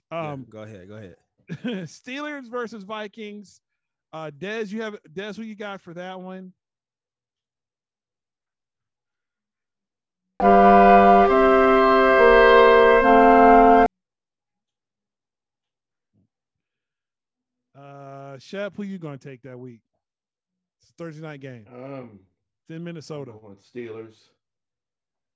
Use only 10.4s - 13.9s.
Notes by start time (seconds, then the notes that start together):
10.40 G3 G4 B4 F5
11.27 C4 C5 E5
12.17 A#3
13.01 A3 C4 F5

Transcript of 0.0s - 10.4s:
Yeah, Um, go ahead, go ahead. Steelers versus Vikings. Uh, Des, you have Des. Who you got for that one?